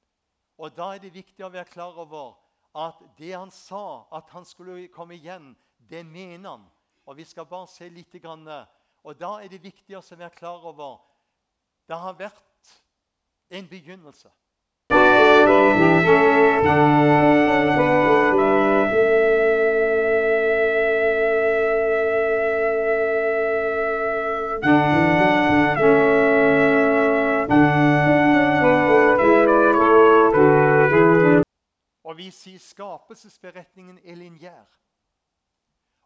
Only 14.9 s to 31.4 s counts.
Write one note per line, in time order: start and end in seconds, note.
14.90 15.17 B3
14.90 16.02 D4
14.90 15.46 F#4
14.90 15.46 D5
15.17 15.44 A3
15.44 15.72 G3
15.44 15.75 B4
15.44 16.60 E5
15.75 16.04 E3
15.75 16.02 G4
16.02 16.61 A3
16.02 16.61 C#4
16.02 17.73 A4
16.61 17.19 D3
16.61 18.91 D4
16.61 18.36 F#5
17.19 17.45 D4
17.45 17.74 C#4
17.76 18.04 B3
17.76 18.88 B4
18.06 18.30 A3
18.30 18.87 G3
18.37 24.62 E5
18.88 24.63 A3
18.88 24.62 C#4
18.88 28.60 A4
24.62 24.91 D3
24.62 25.77 D4
24.62 25.75 F#5
24.92 25.17 E3
25.17 25.46 F#3
25.48 25.77 D3
25.75 27.48 A3
25.75 27.46 C#4
25.75 27.47 E5
27.46 28.06 D3
27.46 29.18 D4
27.46 29.17 F#5
28.06 28.33 D4
28.33 28.61 C#4
28.60 28.87 B3
28.60 29.75 B4
28.87 29.15 A3
29.17 29.77 G#3
29.17 30.33 E4
29.17 29.46 E5
29.46 29.73 D5
29.73 30.33 A3
29.73 30.88 A4
29.73 30.30 C#5
30.32 30.90 D3
30.32 30.88 F#4
30.32 31.43 B4
30.88 31.43 E3
30.88 31.17 E4
30.88 31.43 G#4
31.21 31.43 D4